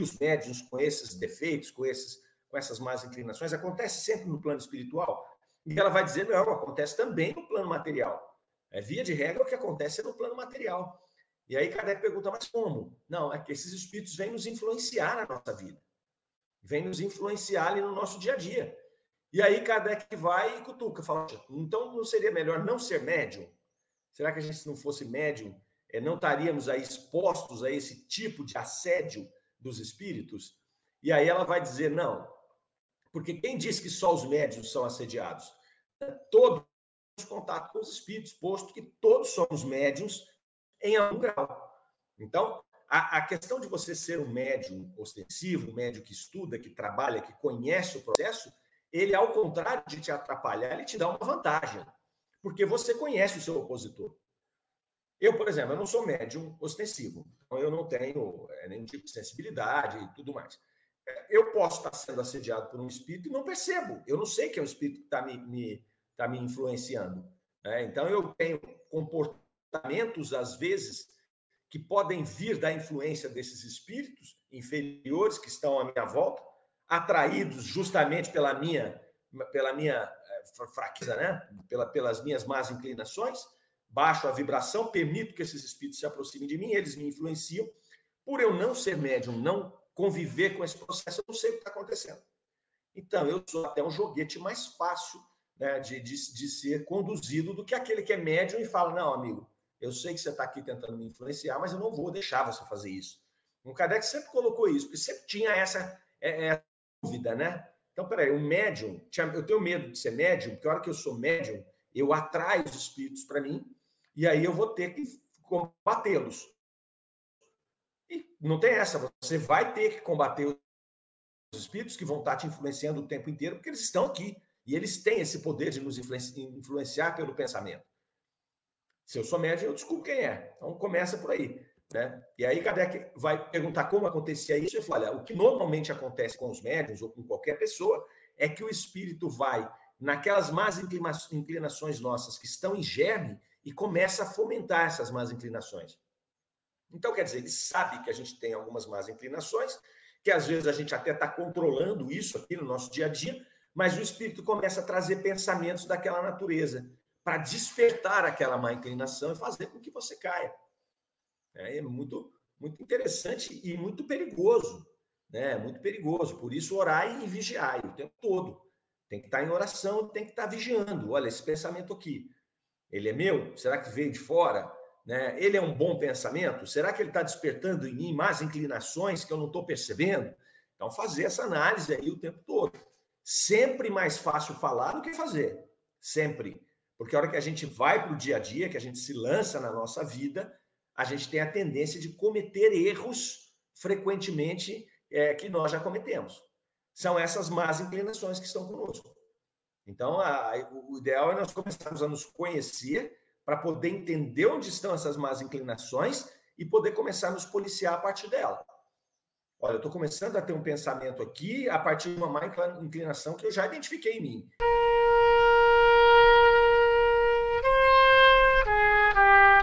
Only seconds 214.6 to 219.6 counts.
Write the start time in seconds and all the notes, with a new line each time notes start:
214.60 A#4
217.63 C5
218.65 G#4
219.14 G4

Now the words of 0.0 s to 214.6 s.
os médios com esses defeitos, com esses com essas más inclinações, acontece sempre no plano espiritual. E ela vai dizer, não, acontece também no plano material. É via de regra o que acontece no plano material. E aí Kardec pergunta, mas como? Não, é que esses espíritos vêm nos influenciar na nossa vida. Vêm nos influenciar ali no nosso dia a dia. E aí Kardec vai e cutuca, fala, então não seria melhor não ser médium? Será que a gente, se não fosse médium, eh, não estaríamos aí expostos a esse tipo de assédio dos espíritos? E aí ela vai dizer, não, porque quem diz que só os médios são assediados? Todos contato com os espíritos, posto que todos somos médiums em algum grau. Então, a, a, questão de você ser um médium ostensivo, um médium que estuda, que trabalha, que conhece o processo, ele, ao contrário de te atrapalhar, ele te dá uma vantagem, porque você conhece o seu opositor. Eu, por exemplo, eu não sou médium ostensivo, então eu não tenho é, nenhum tipo de sensibilidade e tudo mais eu posso estar sendo assediado por um espírito e não percebo. Eu não sei que é um espírito que está me, me, tá me influenciando. Né? Então, eu tenho comportamentos, às vezes, que podem vir da influência desses espíritos inferiores que estão à minha volta, atraídos justamente pela minha pela minha é, fraqueza, né? Pela, pelas minhas más inclinações, baixo a vibração, permito que esses espíritos se aproximem de mim, eles me influenciam. Por eu não ser médium, não conviver com esse processo, eu não sei o que está acontecendo. Então, eu sou até um joguete mais fácil né, de, de, de ser conduzido do que aquele que é médium e fala: não, amigo, eu sei que você está aqui tentando me influenciar, mas eu não vou deixar você fazer isso. O Kardec sempre colocou isso, porque sempre tinha essa, é, é, dúvida, né? Então, peraí, o médium, eu tenho medo de ser médium, porque a hora que eu sou médium, eu atraio os espíritos para mim, e aí eu vou ter que combatê-los. E não tem essa, você vai ter que combater os espíritos que vão estar te influenciando o tempo inteiro, porque eles estão aqui. E eles têm esse poder de nos influenciar pelo pensamento. Se eu sou médium, eu descubro quem é. Então começa por aí. Né? E aí Kardec vai perguntar como acontecia isso e fala: olha, o que normalmente acontece com os médiums ou com qualquer pessoa é que o espírito vai naquelas más inclinações nossas que estão em germe e começa a fomentar essas más inclinações. Então, quer dizer, ele sabe que a gente tem algumas más inclinações, que às vezes a gente até está controlando isso aqui no nosso dia a dia, mas o espírito começa a trazer pensamentos daquela natureza para despertar aquela má inclinação e fazer com que você caia. É, é muito, muito interessante e muito perigoso, né? Muito perigoso. Por isso, orar e vigiar o tempo todo. Tem que estar em oração, tem que estar vigiando. Olha, esse pensamento aqui, ele é meu? Será que veio de fora? Né? Ele é um bom pensamento? Será que ele está despertando em mim mais inclinações que eu não estou percebendo? Então, fazer essa análise aí o tempo todo. Sempre mais fácil falar do que fazer. Sempre. Porque a hora que a gente vai para o dia a dia, que a gente se lança na nossa vida, a gente tem a tendência de cometer erros frequentemente é, que nós já cometemos. São essas más inclinações que estão conosco. Então, a, o ideal é nós começarmos a nos conhecer para poder entender onde estão essas más inclinações e poder começar a nos policiar a partir dela. Olha, eu estou começando a ter um pensamento aqui a partir de uma má inclinação que eu já identifiquei em mim.